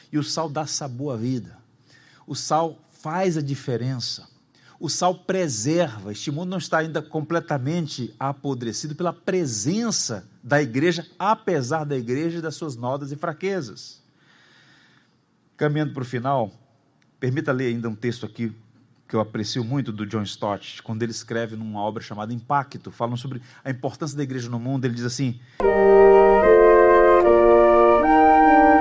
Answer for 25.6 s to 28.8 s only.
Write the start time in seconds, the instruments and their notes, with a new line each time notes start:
25.60 tuba G3, horn G4, flute A#4 D#5
26.41 tuba A3, horn F4, flute C5
27.23 tuba A#3, flute A#4 D5
27.99 tuba D#4, horn D#4, flute G5
28.42 horn D4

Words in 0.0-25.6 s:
E o sal dá sabor à vida. O sal faz a diferença. O sal preserva. Este mundo não está ainda completamente apodrecido pela presença da igreja, apesar da igreja e das suas nodas e fraquezas. Caminhando para o final, permita ler ainda um texto aqui que eu aprecio muito do John Stott, quando ele escreve numa obra chamada Impacto, falando sobre a importância da igreja no mundo. Ele diz assim: